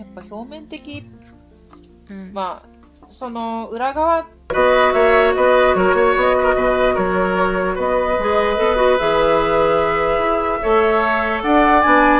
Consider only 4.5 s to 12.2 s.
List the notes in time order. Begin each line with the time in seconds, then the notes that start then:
4.50 B3 F#4 B4 D#5
4.92 A#3 C#5 E5
5.34 B3 B4 D#5
5.74 F#3 A#4 C#5
5.93 A#3 C#5
6.16 B3 D#5
6.38 A#4 B4
6.55 B2 B4
6.94 F#3 A#4 C#5
7.75 B3 B4 D#5
8.18 G#3 G#4
8.56 B3 A4
8.76 F#4
8.98 E3 G#4 E5
10.18 E4
10.61 A3 A4 C#5
11.41 D4 D5 F#5
11.81 B3 D4 G#5